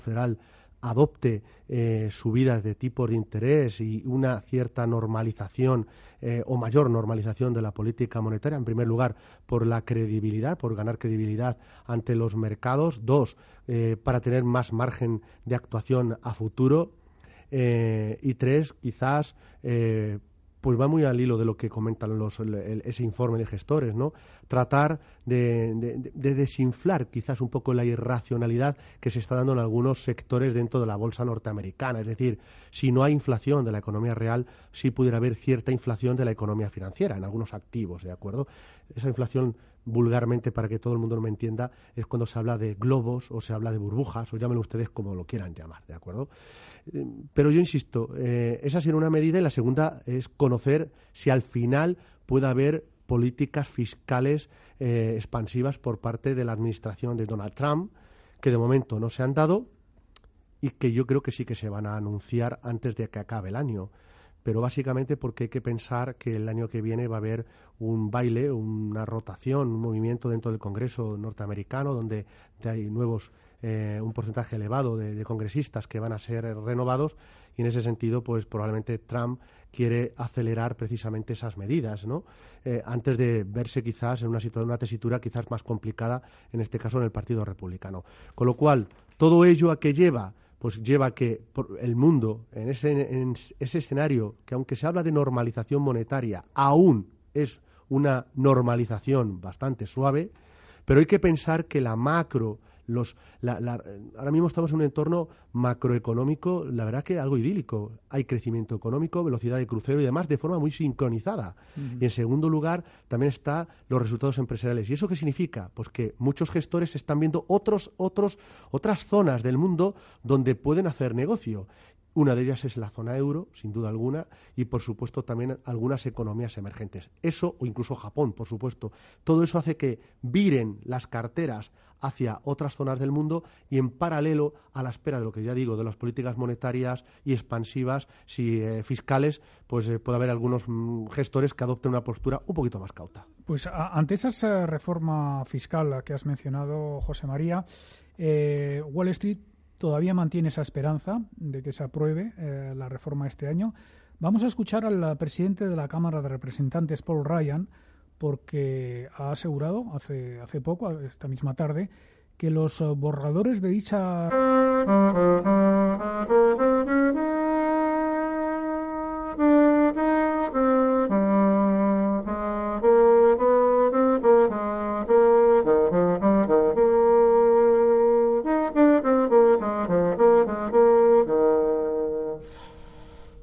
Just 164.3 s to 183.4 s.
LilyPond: \new Staff \with { instrumentName = "bassoon" } { \time 4/4 \tempo 4 = 106 c'4 g8 f8 g4 gis8 ais8 | c'8 cis'8 dis'2.~ | dis'4 d'4 dis'4 c'4 | g2 gis4 ais4 |
b4 c'8 ais8 gis4 ais4 | dis8 f8 g8 dis8 ais2~ | ais4 dis'8 d'8 c'8 ais8 gis8 f8 | ais8 gis8 ais4 dis2 | }